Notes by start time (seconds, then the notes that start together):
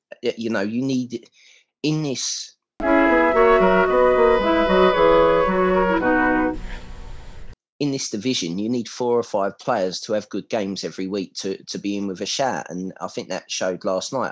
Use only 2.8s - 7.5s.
2.80 C#4 E4 G#4 E5
3.08 B3
3.32 A#3 F#4 C#5
3.59 F#3 A#4
3.86 B3 B4 D#5
4.16 A#3
4.39 G#3 E4 E5
4.65 F#3 F#4 D#5
4.92 E3 G#4 C#5
5.45 F#3 F#4
5.74 A#4
5.89 E4
5.99 B2 D#4 F#4 B4